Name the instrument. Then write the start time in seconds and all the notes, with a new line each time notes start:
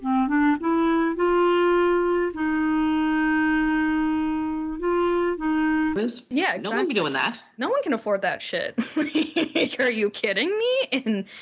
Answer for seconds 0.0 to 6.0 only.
clarinet
0.00 C4
0.27 D4
0.60 E4
1.15 F4
2.33 D#4
4.79 F4
5.36 D#4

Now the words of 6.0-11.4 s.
is? Yeah, exactly. No one be doing that. No one can afford that shit. Are you kidding me? In